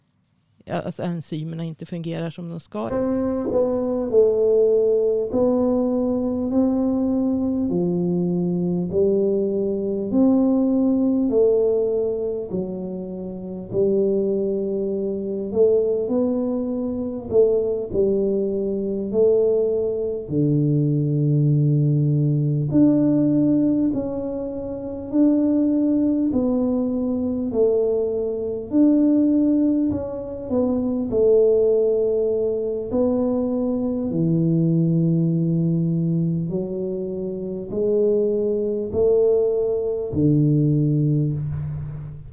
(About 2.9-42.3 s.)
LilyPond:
\new Staff \with { instrumentName = "tuba" } { \time 4/4 \tempo 4 = 50 c'8 b8 a4 b4 c'4 | f4 g4 c'4 a4 | fis4 g4. a8 b4 | a8 g4 a4 d4.~ |
d8 d'4 cis'4 d'4 b8~ | b8 a4 d'4 cis'8 b8 a8~ | a4 b4 e2 | fis4 gis4 a4 d4 | }